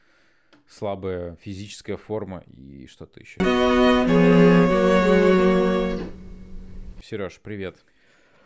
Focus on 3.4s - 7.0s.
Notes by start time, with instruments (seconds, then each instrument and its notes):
3.40 cello B3, viola B3, violin F#4 D#5
4.06 cello F3, violin G#4 C#5
4.69 cello F#3, viola A#3, violin F#4
5.02 viola G#3
5.37 viola A#3